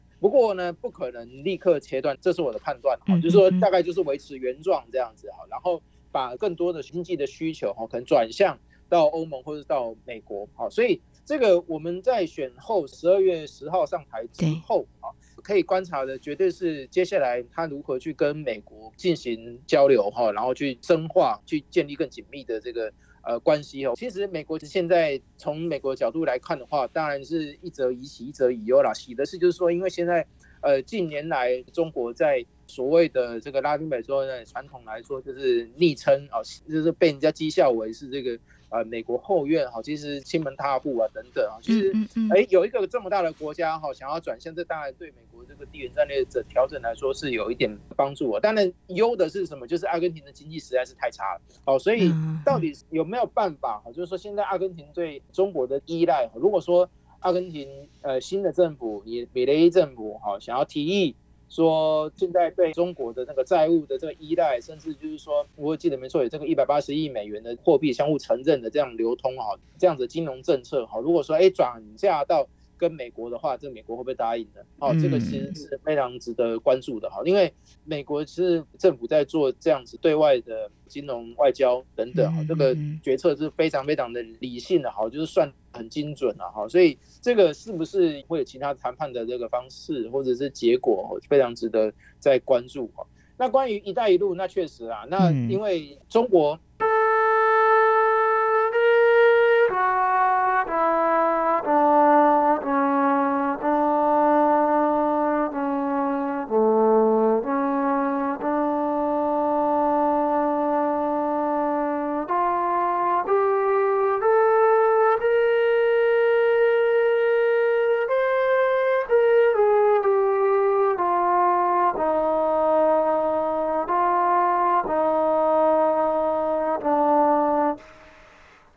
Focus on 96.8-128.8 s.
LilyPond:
\new Staff \with { instrumentName = "trombone" } { \time 4/4 \tempo 4 = 62 a'2 ais'4 fis'4 | e'4 d'4 cis'4 d'4~ | d'4 cis'4 a4 cis'4 | d'1 |
f'4 g'4 a'4 ais'4~ | ais'2 c''4 ais'8 gis'8 | g'4 f'4 dis'2 | f'4 dis'2 d'4 | }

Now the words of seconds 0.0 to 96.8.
不过呢，不可能立刻切断，这是我的判断哈。就是说大概就是维持原状这样子哈，然后把更多的经济的需求哈，可能转向到欧盟或者到美国。好，所以这个我们在选后十二月十号上台之后啊。可以观察的绝对是接下来他如何去跟美国进行交流哈，然后去深化、去建立更紧密的这个呃关系哦。其实美国现在从美国角度来看的话，当然是一则以喜，一则以忧啦。喜的是就是说，因为现在呃近年来中国在所谓的这个拉丁美洲呢，传统来说就是昵称啊，就是被人家讥笑为是这个。呃，美国后院哈，其实亲门踏户啊等等啊，其实哎，有一个这么大的国家哈，想要转向，这当然对美国这个地缘战略的调整来说是有一点帮助啊。当然，优的是什么？就是阿根廷的经济实在是太差了，哦，所以到底有没有办法哈？就是说，现在阿根廷对中国的依赖，如果说阿根廷呃新的政府，也米雷伊政府哈，想要提议。说现在对中国的那个债务的这个依赖，甚至就是说，我记得没错，有这个一百八十亿美元的货币相互承认的这样流通哈，这样子金融政策哈，如果说哎转嫁到跟美国的话，这个美国会不会答应呢？哦，这个其实是非常值得关注的哈，因为美国是政府在做这样子对外的金融外交等等哈，这个决策是非常非常的理性的哈，就是算很精准了哈，所以。这个是不是会有其他谈判的这个方式或者是结果，非常值得在关注哈。那关于“一带一路”，那确实啊，那因为中国